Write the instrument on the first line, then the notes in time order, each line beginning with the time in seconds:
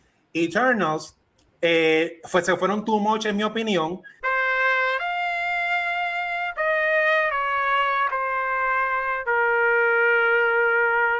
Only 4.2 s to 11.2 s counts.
trumpet
4.23 C5
4.99 F5
6.56 D#5
7.31 C#5
8.11 C5
9.25 A#4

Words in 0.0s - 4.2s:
Eternals eh, fue, se fueron too much en mi opinión.